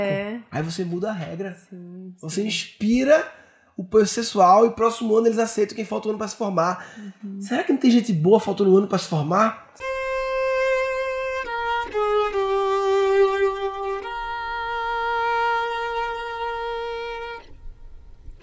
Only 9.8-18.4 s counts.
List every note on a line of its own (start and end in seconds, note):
9.80 11.44 C5
11.44 11.87 A#4
11.92 12.33 G#4
12.33 14.02 G4
14.02 17.40 A#4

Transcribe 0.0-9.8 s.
Uhum. É. Aí você muda a regra. Sim, Você inspira o processual e próximo ano eles aceitam quem falta um ano pra se formar. Será que não tem gente boa faltando um ano pra se formar?